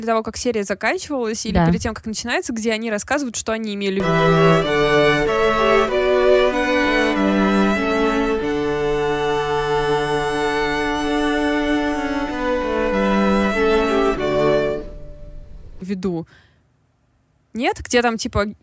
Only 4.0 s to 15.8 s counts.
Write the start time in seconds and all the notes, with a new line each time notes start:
4.00 E3 G4 B4 E5
4.35 C#5
4.60 D3 A4 D5 F#5
5.27 A3 C#5 E5
5.57 G4
5.88 B3 F#4 B4 D5
6.51 D4 F#5
6.85 A3
7.15 G3 E5
7.75 A3 C#4 A4
8.40 D3 D4 F#5
11.06 D4
11.95 C#4
12.30 B3 B4
12.62 A3
12.91 G3 E5
13.51 A3 C#4 A4
13.88 G4
14.16 D3 A3 F#4 D5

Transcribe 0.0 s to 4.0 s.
того, как серия заканчивалась, или перед тем, как начинается, где они рассказывают, что они имели